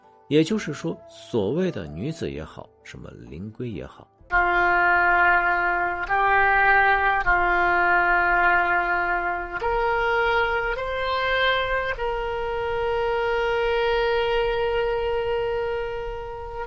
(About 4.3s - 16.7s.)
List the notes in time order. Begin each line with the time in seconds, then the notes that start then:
4.30 F4
6.08 G4
7.24 F4
9.61 A#4
10.76 C5
11.97 A#4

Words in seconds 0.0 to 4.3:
也就是说，所谓的女子也好，什么灵龟也好，